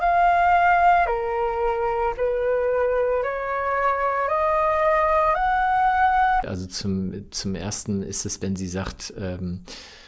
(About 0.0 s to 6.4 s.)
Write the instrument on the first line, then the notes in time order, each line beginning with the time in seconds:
flute
0.00 F5
1.06 A#4
2.17 B4
3.22 C#5
4.28 D#5
5.34 F#5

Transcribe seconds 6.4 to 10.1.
Also zum, zum ersten ist es, wenn sie sagt, ähm, äh,